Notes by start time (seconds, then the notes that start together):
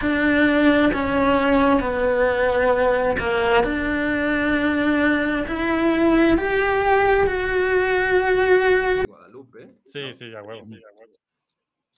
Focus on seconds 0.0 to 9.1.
0.01 D4
0.93 C#4
1.80 B3
3.19 A#3
3.63 D4
5.47 E4
6.37 G4
7.26 F#4